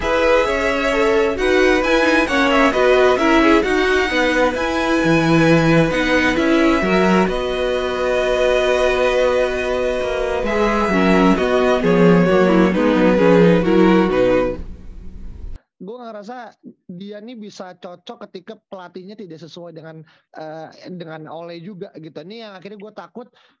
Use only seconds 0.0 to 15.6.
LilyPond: <<
  \new Staff \with { instrumentName = "violin" } { \time 4/4 \tempo 4 = 132 e''2. fis''4 | gis''4 fis''8 e''8 dis''4 e''4 | fis''2 gis''2~ | gis''4 fis''4 e''2 |
dis''1~ | dis''2. e''4~ | e''4 dis''4 cis''2 | b'2 ais'4 b'4 | }
  \new Staff \with { instrumentName = "violin" } { \time 4/4 b'4 cis''2 b'4~ | b'4 cis''4 b'4 ais'8 gis'8 | fis'4 b'2.~ | b'2. ais'4 |
b'1~ | b'1 | ais'4 fis'4 gis'4 fis'8 e'8 | dis'4 gis'4 fis'2 | }
  \new Staff \with { instrumentName = "viola" } { \time 4/4 gis'2 a'4 fis'4 | e'8 dis'8 cis'4 fis'4 e'4 | dis'2 e'2~ | e'4 dis'4 e'4 fis'4~ |
fis'1~ | fis'2. gis'4 | cis'4 b2 ais4 | b4 cis'8 dis'8 e'4 dis'4 | }
  \new Staff \with { instrumentName = "cello" } { \time 4/4 e'4 cis'2 dis'4 | e'4 ais4 b4 cis'4 | dis'4 b4 e'4 e4~ | e4 b4 cis'4 fis4 |
b1~ | b2 ais4 gis4 | fis4 b4 f4 fis4 | gis8 fis8 f4 fis4 b,4 | }
>>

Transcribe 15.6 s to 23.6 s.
gue ngerasa dia nih bisa cocok ketika pelatihnya tidak sesuai dengan uh, dengan Ole juga gitu. Ini yang akhirnya gue takut